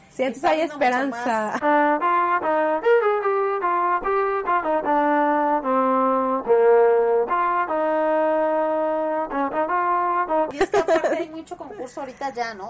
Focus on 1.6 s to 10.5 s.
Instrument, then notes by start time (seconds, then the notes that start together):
trombone
1.61 D4
2.01 F4
2.42 D#4
2.82 A#4
3.01 G#4
3.22 G4
3.61 F4
4.03 G4
4.46 F4
4.63 D#4
4.85 D4
5.62 C4
6.46 A#3
7.29 F4
7.68 D#4
9.31 C#4
9.52 D#4
9.68 F4
10.28 D#4